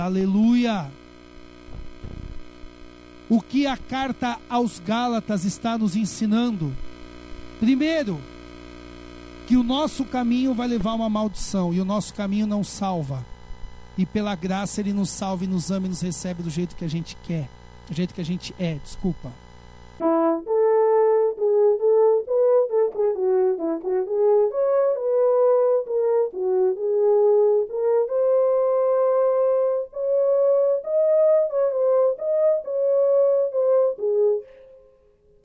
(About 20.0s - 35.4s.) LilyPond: \new Staff \with { instrumentName = "horn" } { \time 4/4 \tempo 4 = 133 e'4 a'2 gis'4 | a'4 b'4 a'8 gis'8 fis'4 | e'8 fis'8 gis'4 cis''4 b'4~ | b'4 ais'4 fis'4 gis'4~ |
gis'4 ais'4 c''2~ | c''2 cis''2 | dis''4. cis''8 c''4 dis''4 | cis''2 c''4 gis'4 | }